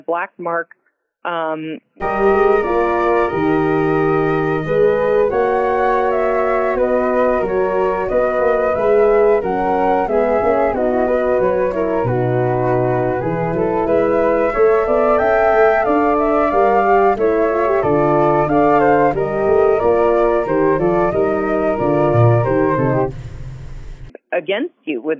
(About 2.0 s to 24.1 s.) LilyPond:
<<
  \new Staff \with { instrumentName = "flute" } { \time 4/4 \tempo 4 = 91 dis''4 d''4 dis''2~ | dis''4 fis''4~ fis''16 e''4 dis''8.~ | dis''16 cis''4 dis''4 e''4 fis''8.~ | fis''16 e''4 dis''4 cis''4 b'8.~ |
b'2 e''2 | g''4 f''8 e''8 f''4 e''4 | d''4 f''4 dis''4 d''4 | c''8 d''8 dis''4 d''4 c''4 | }
  \new Staff \with { instrumentName = "flute" } { \time 4/4 ais'1 | b'4 cis''2~ cis''16 b'8.~ | b'16 ais'4 b'2 ais'8.~ | ais'16 gis'4 fis'8 b'4 ais'8 fis'8.~ |
fis'4 gis'8 a'8 b'4 cis''8 d''8 | e''4 d''2 cis''4 | a'4 d''8 c''8 ais'2~ | ais'8 a'8 ais'2~ ais'8 a'16 g'16 | }
  \new Staff \with { instrumentName = "horn" } { \time 4/4 g'4 f'4 g'2 | gis'4 fis'2.~ | fis'2~ fis'16 gis'4 cis'8.~ | cis'16 b8 cis'8 dis'16 e'16 fis'4 e'8 dis'8.~ |
dis'4 e'2 a'4~ | a'2 ais'8 g'8 e'8 f'16 g'16 | f'4 a'4 g'4 f'4 | g'8 f'8 dis'4 f'4 g'8 dis'8 | }
  \new Staff \with { instrumentName = "tuba" } { \time 4/4 g8 gis8 ais4 dis2 | gis4 ais2~ ais16 b8.~ | b16 fis4 b8 ais8 gis4 fis8.~ | fis16 gis8 ais8 b4 fis4 b,8.~ |
b,4 e8 fis8 gis4 a8 b8 | cis'8 a8 d'4 g4 a4 | d4 d'4 g8 a8 ais4 | dis8 f8 g4 d8 ais,8 dis8 c8 | }
>>